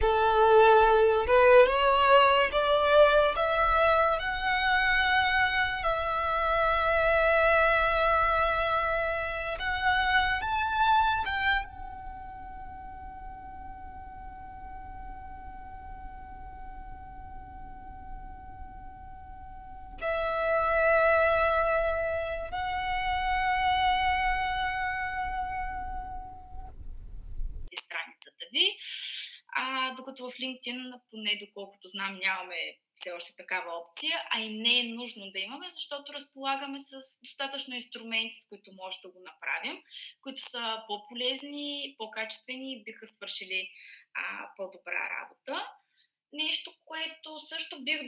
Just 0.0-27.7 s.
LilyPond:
\new Staff \with { instrumentName = "violin" } { \time 4/4 \tempo 4 = 72 a'4. b'8 cis''4 d''4 | e''4 fis''2 e''4~ | e''2.~ e''8 fis''8~ | fis''8 a''4 g''8 fis''2~ |
fis''1~ | fis''1 | e''2. fis''4~ | fis''1 | }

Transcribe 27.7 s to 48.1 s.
и страницата ви. А, докато в LinkedIn, поне доколкото знам, нямаме все още такава опция, а и не е нужно да имаме, защото разполагаме с достатъчно инструменти, с които може да го направим, които са по-полезни, по-качествени и биха свършили а, по-добра работа. Нещо, което също бих